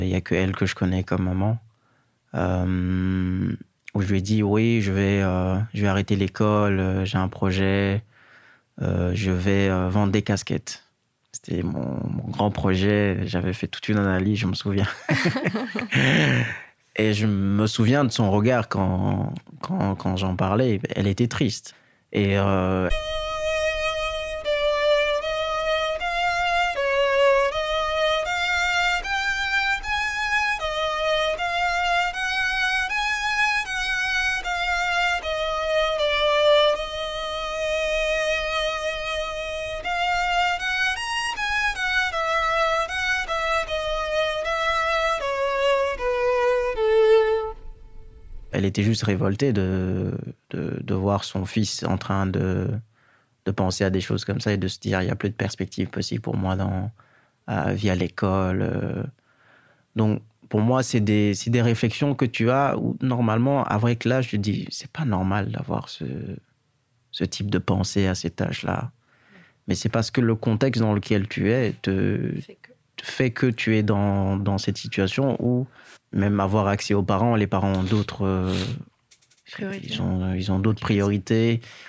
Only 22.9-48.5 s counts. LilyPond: \new Staff \with { instrumentName = "violin" } { \time 4/4 \tempo 4 = 78 dis''2 d''4 dis''4 | f''4 cis''4 dis''4 f''4 | g''4 gis''4 dis''4 f''4 | fis''4 gis''4 fis''4 f''4 |
dis''4 d''4 dis''2~ | dis''2 f''4 fis''8 ais''8 | gis''8 fis''8 e''4 fis''8 e''8 dis''4 | e''4 cis''4 b'4 a'4 | }